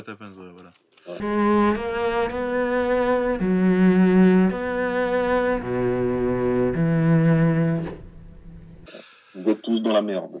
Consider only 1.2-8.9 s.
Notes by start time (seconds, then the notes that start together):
1.20 G#3
1.75 A#3
2.30 B3
3.39 F#3
4.50 B3
5.62 B2
6.74 E3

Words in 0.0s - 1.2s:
what happens, ouais, voilà.